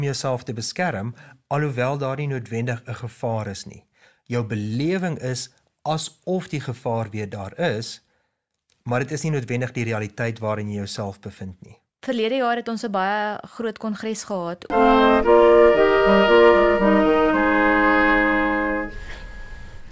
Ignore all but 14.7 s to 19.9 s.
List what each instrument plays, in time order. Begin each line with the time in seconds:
14.70 bassoon A3, clarinet C4, oboe C5, flute F5
14.97 flute D#5
15.22 bassoon A#3, clarinet F4, oboe A#4, flute D5
15.74 bassoon D#3, clarinet G4, flute D#5
16.05 bassoon G3
16.26 bassoon A#3, clarinet F4, flute D5
16.54 bassoon G#3
16.78 bassoon G3, clarinet D#4, flute D#5
17.03 bassoon D#3
17.32 bassoon G#3, oboe G#4, flute C5